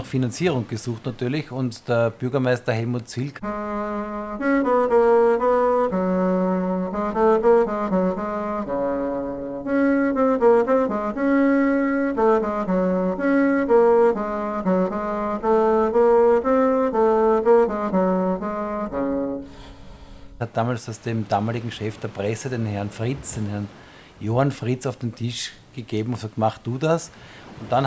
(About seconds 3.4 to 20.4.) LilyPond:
\new Staff \with { instrumentName = "bassoon" } { \time 4/4 \tempo 4 = 120 gis2 cis'8 b8 ais4 | b4 fis2 gis8 a8 | ais8 gis8 fis8 gis4 cis4.~ | cis8 cis'4 c'8 ais8 c'8 gis8 cis'8~ |
cis'4. a8 gis8 fis4 cis'8~ | cis'8 ais4 gis4 fis8 gis4 | a4 ais4 c'4 a4 | ais8 gis8 fis4 gis4 cis4 | }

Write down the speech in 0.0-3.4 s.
Finanzierung gesucht natürlich und der Bürgermeister Helmut Zilk